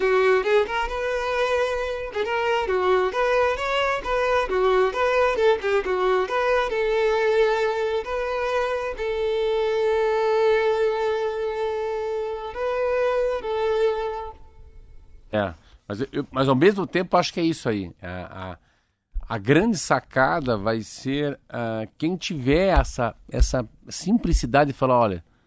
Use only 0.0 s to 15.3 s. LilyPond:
\new Staff \with { instrumentName = "violin" } { \time 4/4 \tempo 4 = 134 fis'4 gis'8 ais'8 b'2~ | b'8. gis'16 ais'4 fis'4 b'4 | cis''4 b'4 fis'4 b'4 | a'8 g'8 fis'4 b'4 a'4~ |
a'2 b'2 | a'1~ | a'1 | b'2 a'2 | }